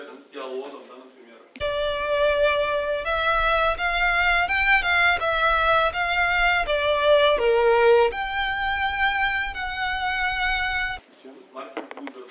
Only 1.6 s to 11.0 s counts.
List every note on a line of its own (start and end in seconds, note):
1.60 3.05 D5
3.05 3.77 E5
3.77 4.48 F5
4.48 4.82 G5
4.82 5.18 F5
5.19 5.92 E5
5.93 6.65 F5
6.66 7.38 D5
7.38 8.10 A#4
8.11 9.54 G5
9.54 10.98 F#5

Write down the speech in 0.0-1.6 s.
там с диалогом, да, например.